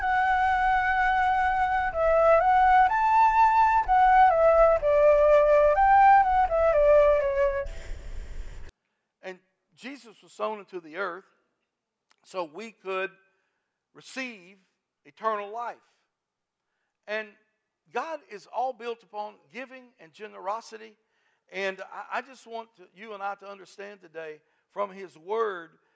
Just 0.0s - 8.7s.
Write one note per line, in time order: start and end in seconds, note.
0.00 1.92 F#5
1.92 2.40 E5
2.40 2.88 F#5
2.88 3.84 A5
3.86 4.30 F#5
4.30 4.78 E5
4.81 5.75 D5
5.75 6.22 G5
6.22 6.46 F#5
6.49 6.73 E5
6.73 7.20 D5
7.20 7.68 C#5